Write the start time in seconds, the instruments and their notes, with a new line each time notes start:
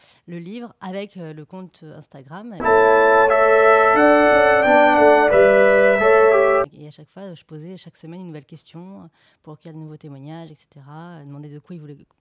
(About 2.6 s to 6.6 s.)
2.60 tuba A3, trombone E4, horn C#5, trumpet A5
3.29 trombone A4, trumpet E5
3.93 tuba D4, horn D5, trumpet F#5
4.32 tuba C#4
4.63 tuba B3, trombone D4, trumpet G5
4.96 tuba A3, trumpet F#5
5.29 tuba G3, trombone B4, trumpet E5
5.98 tuba A3, trombone A4, horn C#5
6.31 trombone G4